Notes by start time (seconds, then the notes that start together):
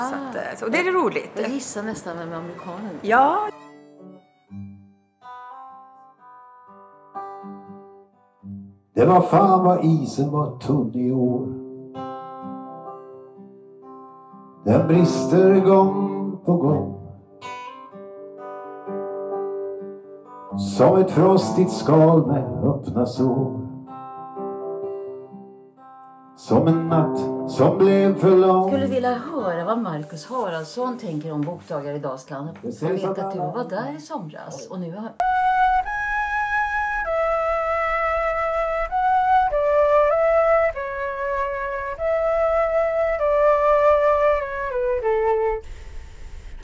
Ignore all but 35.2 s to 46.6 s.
35.20 F#5
35.84 G#5
37.05 E5
38.89 F#5
39.51 D5
40.10 E5
40.74 C#5
41.97 E5
43.19 D5
44.40 C#5
44.70 B4
45.01 A4